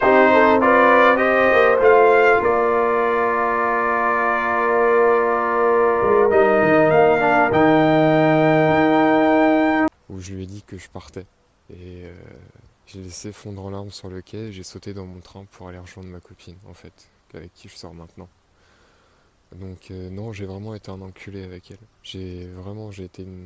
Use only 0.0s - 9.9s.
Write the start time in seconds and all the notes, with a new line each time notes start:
0.00 C4 D#4 G4 C5
0.32 A4
0.60 F4 B4 D5
1.16 G4 C5 D#5
1.52 A#3
1.80 A3 F4 F5
2.40 A#3 A#4 D5
6.02 G#3
6.30 G3 D#4 D#5
6.62 D#3
6.90 A#3 F5
7.20 D4
7.51 D#3 D#4 G5
8.68 D#4